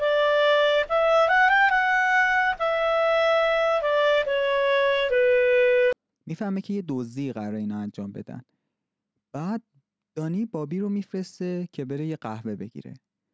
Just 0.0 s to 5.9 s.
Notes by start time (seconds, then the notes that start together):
0.00 D5
0.89 E5
1.28 F#5
1.49 G5
1.69 F#5
2.59 E5
3.81 D5
4.25 C#5
5.10 B4